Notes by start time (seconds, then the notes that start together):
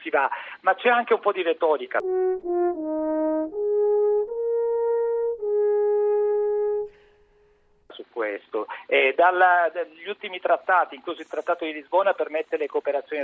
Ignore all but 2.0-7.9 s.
2.00 F#4
2.43 F4
2.74 D#4
3.51 G#4
4.27 A#4
5.39 G#4